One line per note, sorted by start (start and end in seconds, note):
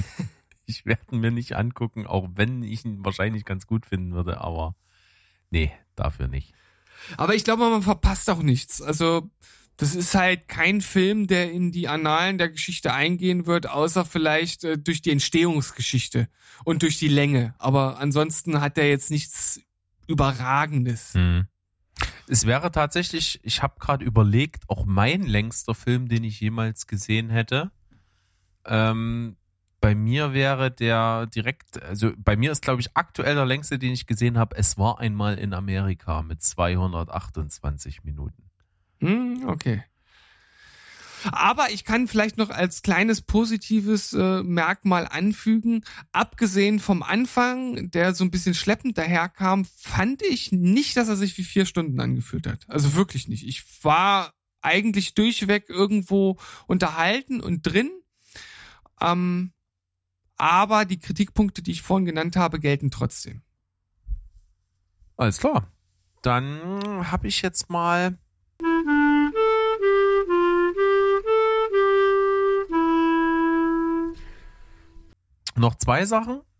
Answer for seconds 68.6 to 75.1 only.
68.60 68.83 E4
68.83 69.31 D4
69.32 69.78 A4
69.78 70.25 G4
70.25 70.73 F4
70.74 71.22 G4
71.23 71.70 A4
71.70 72.66 G4
72.69 74.13 E4